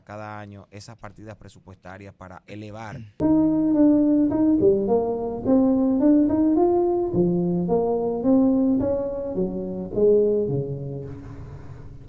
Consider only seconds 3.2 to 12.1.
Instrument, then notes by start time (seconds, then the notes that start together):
tuba
3.20 D#4
3.74 D4
4.30 D#4
4.60 G3
4.87 A#3
5.45 C4
6.00 D4
6.28 D#4
6.56 F4
7.13 F3
7.68 A#3
8.23 C4
8.80 C#4
9.35 F#3
9.94 G#3
10.48 C#3